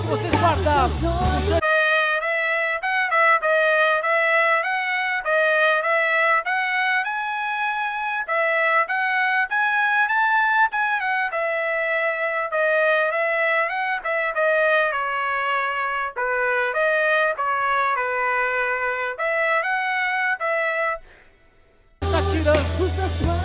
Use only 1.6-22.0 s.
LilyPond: \new Staff \with { instrumentName = "trumpet" } { \time 4/4 \tempo 4 = 99 dis''4 e''4 fis''8 e''8 dis''4 | e''4 fis''4 dis''4 e''4 | fis''4 gis''2 e''4 | fis''4 gis''4 a''4 gis''8 fis''8 |
e''2 dis''4 e''4 | fis''8 e''8 dis''4 cis''2 | b'4 dis''4 cis''4 b'4~ | b'4 e''8. fis''4~ fis''16 e''4 | }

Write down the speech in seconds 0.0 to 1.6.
que vocês teus o Senhor